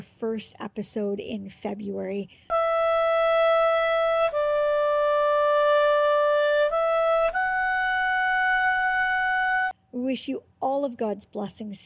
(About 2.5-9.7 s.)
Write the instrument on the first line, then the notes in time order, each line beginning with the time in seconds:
clarinet
2.50 E5
4.31 D5
6.70 E5
7.32 F#5